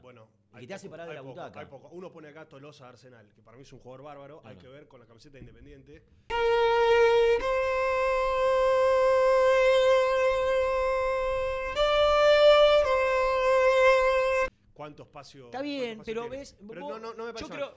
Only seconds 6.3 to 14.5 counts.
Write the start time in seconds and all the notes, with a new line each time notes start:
6.30 A#4
7.40 C5
11.75 D5
12.84 C5